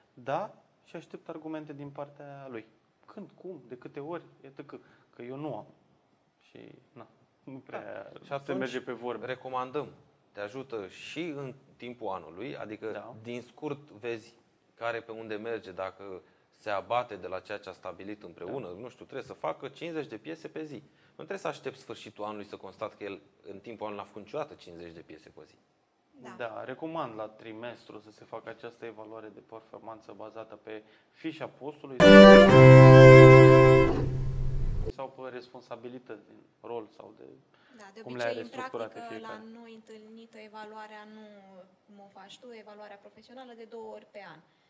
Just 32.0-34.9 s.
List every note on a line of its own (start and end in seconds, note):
32.00 32.48 G3
32.00 32.22 D4
32.00 32.47 B4
32.00 32.47 D5
32.22 32.34 G4
32.37 32.48 F4
32.48 33.89 C3
32.48 33.90 E4
32.48 33.89 G4
32.48 33.90 C5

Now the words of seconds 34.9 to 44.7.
sau pe responsabilități din rol sau de... Da, de Cum le are obicei, în structurate practică, la fiecare. noi întâlnită evaluarea nu cum o faci tu, evaluarea profesională de două ori pe an.